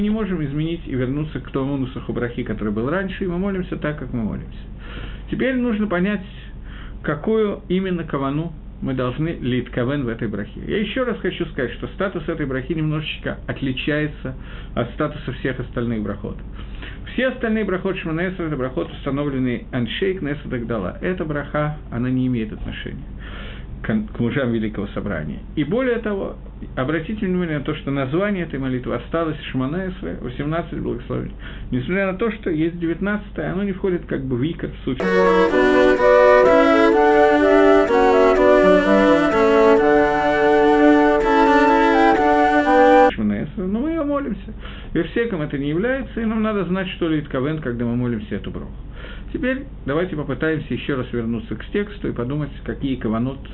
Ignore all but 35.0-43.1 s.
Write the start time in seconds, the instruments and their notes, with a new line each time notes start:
35.00 bassoon F#3, cello F#4, horn A#4, flute C#5
35.26 cello E4
35.49 bassoon B2, cello D4, horn F#4, flute B4
35.96 bassoon B3, cello F#4, horn B4, flute D5
36.44 bassoon C#4, cello E4, flute E5
36.70 horn A4
36.92 cello D4, bassoon D4, flute F#5
37.38 horn G4, flute E5
37.86 bassoon A#3, cello C#4, horn F#4, flute F#5
38.12 flute E5
38.35 bassoon B3, cello D4, flute D5
38.62 bassoon F#3
38.82 bassoon G3, horn B4, flute E5
39.06 bassoon E3
39.30 bassoon A3, cello C#4, horn A4
39.77 bassoon D3, cello D4, flute F#5
40.76 bassoon D4
41.22 bassoon C#4, cello E4, flute A5
41.47 cello D4
41.68 cello E4
41.93 flute G5
42.14 bassoon D4, cello D4, flute F#5
42.64 bassoon B3, horn B4, flute G5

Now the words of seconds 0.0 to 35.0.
не можем изменить и вернуться к тому нусаху брахи, который был раньше, и мы молимся так, как мы молимся. Теперь нужно понять, какую именно кавану мы должны лить кавен в этой брахе. Я еще раз хочу сказать, что статус этой брахи немножечко отличается от статуса всех остальных брахот. Все остальные брахот Шманесра– это брахот, установленный Аншейк, Неса Дагдала. Эта браха, она не имеет отношения к мужам Великого Собрания. И более того, обратите внимание на то, что название этой молитвы осталось Шманаэсве, 18 благословений. Несмотря на то, что есть 19 оно не входит как бы в икор, в суть